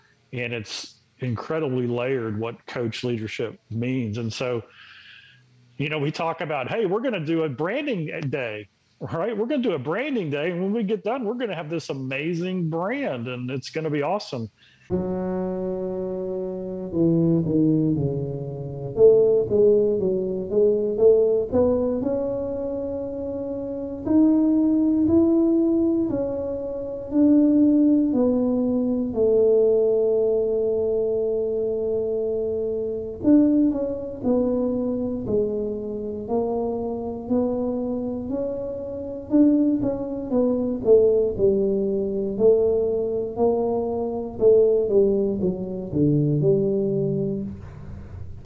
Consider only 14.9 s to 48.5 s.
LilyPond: \new Staff \with { instrumentName = "tuba" } { \time 4/4 \tempo 4 = 59 fis2 e8 dis8 cis4 | a8 gis8 fis8 gis8 a8 b8 cis'4~ | cis'4 dis'4 e'4 cis'4 | d'4 b4 a2~ |
a2 d'8 cis'8 b4 | gis4 ais4 b4 cis'4 | d'8 cis'8 b8 a8 g4 a4 | ais4 a8 g8 fis8 d8 g4 | }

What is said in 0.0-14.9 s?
and it's incredibly layered what coach leadership means. And so, you know, we talk about, hey, we're going to do a branding day, right? We're going to do a branding day, and when we get done, we're going to have this amazing brand, and it's going to be awesome.